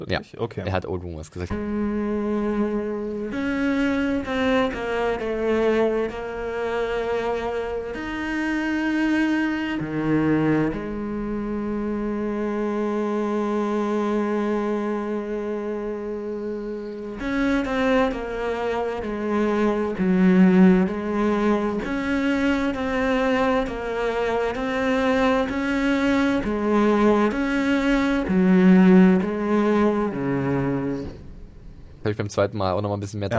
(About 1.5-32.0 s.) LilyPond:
\new Staff \with { instrumentName = "cello" } { \time 4/4 \tempo 4 = 65 gis2 cis'4 c'8 ais8 | a4 ais2 dis'4~ | dis'4 dis4 gis2~ | gis1~ |
gis4 cis'8 c'8 ais4 gis4 | fis4 gis4 cis'4 c'4 | ais4 c'4 cis'4 gis4 | cis'4 fis4 gis4 cis4 | }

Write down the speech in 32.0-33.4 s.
Habe ich beim zweiten Mal auch noch mal ein bisschen mehr Ja.